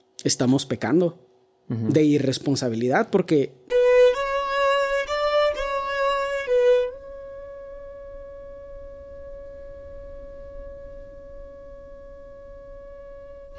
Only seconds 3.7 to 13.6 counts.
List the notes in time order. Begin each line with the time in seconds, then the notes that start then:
3.70 B4
4.14 C#5
5.07 D5
5.55 C#5
6.47 B4
6.91 C#5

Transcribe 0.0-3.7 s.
estamos pecando de irresponsabilidad porque